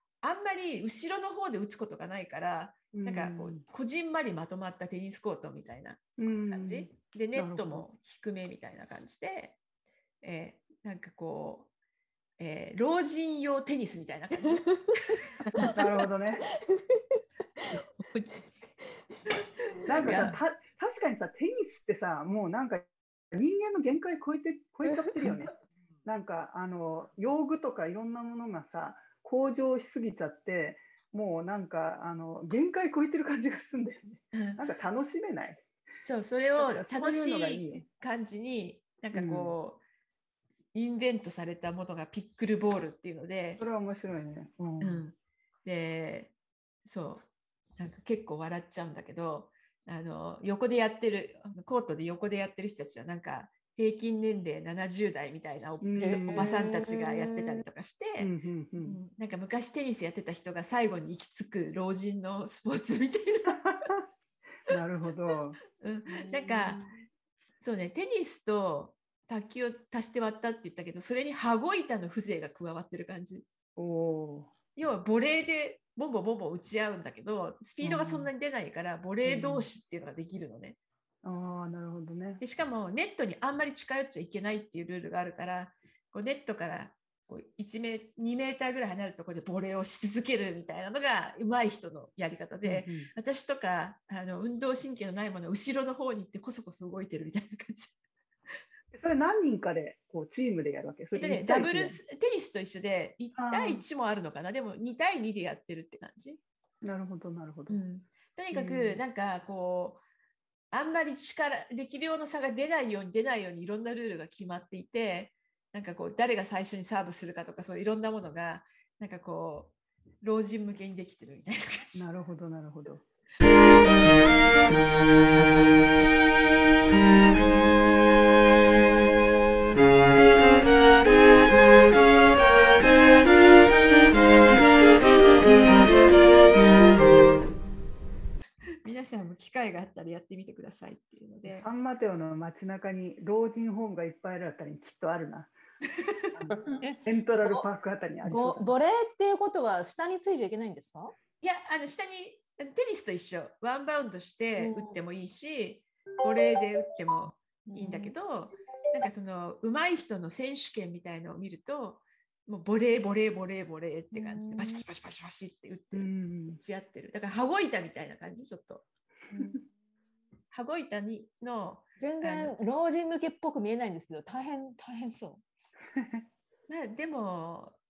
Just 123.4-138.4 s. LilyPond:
<<
  \new Staff \with { instrumentName = "violin" } { \time 4/4 \tempo 4 = 137 ais'4 dis''4 f''4 g''4~ | g''1 | ais''4 gis''2.~ | gis''2~ gis''8 f''4.~ |
f''8 fis''4 gis''2 f''8~ | f''8 g''4 gis''4 f''4 g''8~ | g''8 f''2 dis''4.~ | dis''4 d''4 dis''4 c''4 | }
  \new Staff \with { instrumentName = "violin" } { \time 4/4 f'4 ais'2.~ | ais'1~ | ais'4 c''2.~ | c''2~ c''8 gis'4.~ |
gis'8 ais'4 gis'4 c''4 cis''8~ | cis''4. c''4 ais'4.~ | ais'8 c''4 ais'8 gis'8 g'4 gis'8 | ais'8 c''8 ais'2. | }
  \new Staff \with { instrumentName = "viola" } { \time 4/4 d'4 dis'4. d'8 dis'4~ | dis'1~ | dis'1~ | dis'2~ dis'8 cis'4.~ |
cis'4. dis'4 gis'4.~ | gis'8 ais'4 dis'4 f'4 dis'8 | d'8 dis'8. c'16 d'4 dis'8 d'8 c'8~ | c'8 f'4. dis'8 f'8 g'4 | }
  \new Staff \with { instrumentName = "cello" } { \time 4/4 gis4 g8 dis8 ais4 dis4~ | dis2 dis'2 | g4 gis2.~ | gis2~ gis8 cis4 cis'8 |
c'8 ais4 c'4 gis4 cis'8~ | cis'8 ais4 c'4 d'4 dis'8~ | dis'8 gis4 ais4 c'8 ais8 gis8 | g8 a8 ais4 g4 dis4 | }
>>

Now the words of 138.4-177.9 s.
皆さんも機会があったらやってみてくださいっていうのでサンマテオの街中に老人ホームがいっぱいあるあたりにきっとあるな。あのセントラルパークあたりにありそうだボボレーっていうことは下についちゃいけないんですか？いやあの下にテニスと一緒ワンバウンドして打ってもいいしボレーで打ってもいいんだけど、なんかその上手い人の選手権みたいのを見ると、もうボレー、ボレー、ボレー、ボレーって感じで、うんバシバシバシバシバシって打ってう打ん。ち合ってる。だから、羽子板みたいな感じ、ちょっと。羽子板にの、全然老人向けっぽく見えないんですけど、大変、大変そまあ、でも、